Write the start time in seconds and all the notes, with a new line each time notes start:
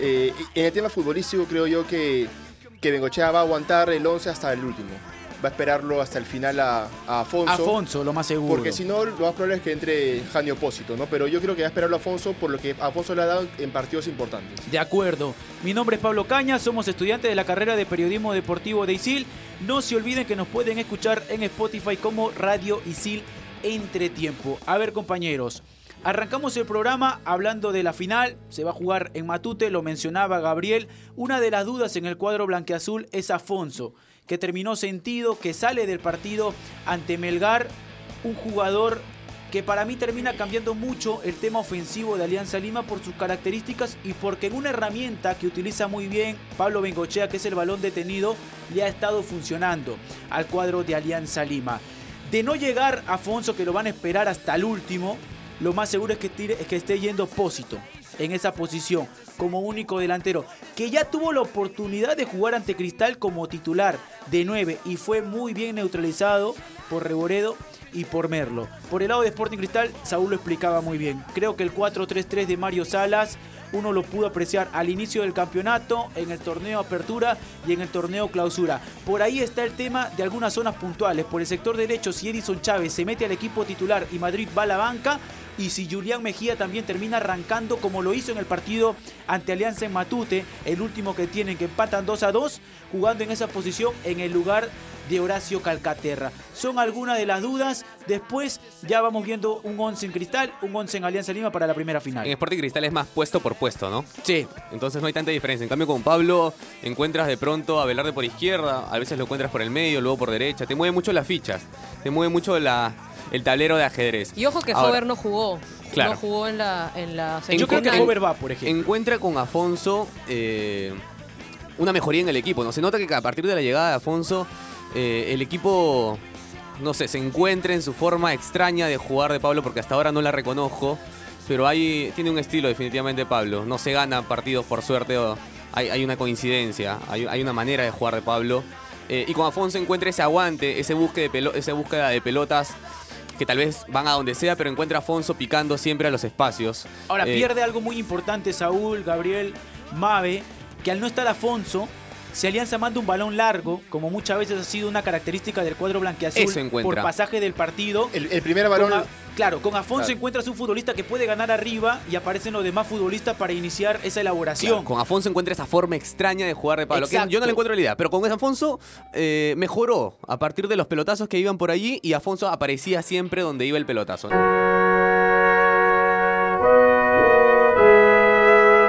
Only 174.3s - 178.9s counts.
174.30 F#3 F#4 A#4 C#5
176.60 B3 B4 D#5
177.18 A#3
177.75 G#3 G#4 E5